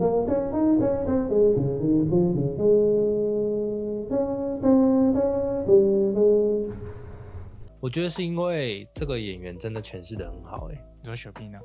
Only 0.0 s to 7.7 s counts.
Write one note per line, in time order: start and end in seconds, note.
0.00 0.26 A#3
0.28 0.52 C#4
0.52 0.78 D#4
0.80 1.06 C#4
1.06 1.29 C4
1.29 1.55 G#3
1.56 1.79 C#3
1.79 2.05 D#3
2.10 2.34 F3
2.34 2.57 C#3
2.57 4.10 G#3
4.10 4.61 C#4
4.62 5.13 C4
5.14 5.65 C#4
5.67 6.14 G3
6.14 6.65 G#3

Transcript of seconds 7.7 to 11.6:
我觉得是因为这个演员真的诠释的很好、欸，你说雪碧呢？